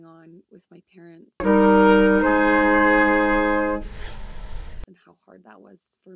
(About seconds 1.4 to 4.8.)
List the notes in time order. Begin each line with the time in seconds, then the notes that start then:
1.40 G3 D#4 A#4
2.21 G#3 G#4 C5